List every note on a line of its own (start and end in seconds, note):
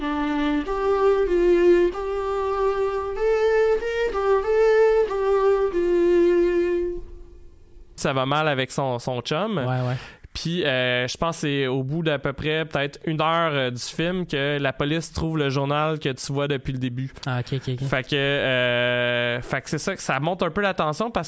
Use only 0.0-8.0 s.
0.00 0.63 D4
0.66 1.27 G4
1.27 1.90 F4
1.93 3.16 G4
3.16 3.79 A4
3.80 4.12 A#4
4.12 4.43 G4
4.43 5.06 A4
5.08 5.71 G4
5.72 6.98 F4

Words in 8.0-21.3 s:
ça va mal avec son son chum Ouais, ouais. Puis euh, je pense que c'est au bout d'à peu près peut-être une heure euh, du film que la police trouve le journal que tu vois depuis le début. Ah, ok, ok, ok. Fait que, euh, fait que c'est ça que ça monte un peu la tension parce